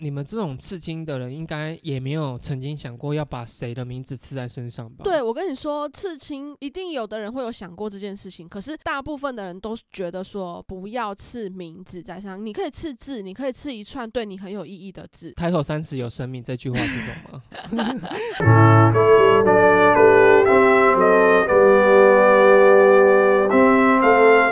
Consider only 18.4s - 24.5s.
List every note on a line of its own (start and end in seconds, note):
18.40 18.93 A2
18.40 18.94 C#4
18.40 18.94 E4
18.40 18.91 A4
18.93 19.18 A3
18.93 19.44 E4
18.93 19.96 A4
18.93 19.44 C#5
19.18 19.43 G3
19.43 19.94 F#3
19.43 20.46 D4
19.43 19.95 D5
19.95 20.45 A3
19.95 20.96 G4
19.95 20.44 B4
20.44 21.45 C4
20.44 20.94 C4
20.44 20.95 E5
20.94 21.45 F#3
20.94 21.47 A4
20.94 21.47 D#5
21.45 23.51 G3
21.45 23.49 B3
21.45 24.00 G4
21.45 23.49 D5
23.49 24.51 C4
23.49 24.02 C4
23.49 24.00 E5
24.00 24.51 A3
24.00 24.51 A4
24.00 24.51 F5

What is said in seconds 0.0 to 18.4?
你们这种刺青的人，应该也没有曾经想过要把谁的名字刺在身上吧？对，我跟你说，刺青一定有的人会有想过这件事情，可是大部分的人都觉得说不要刺名字在上，你可以刺字，你可以刺一串对你很有意义的字。抬头三尺有生命，这句话是什么？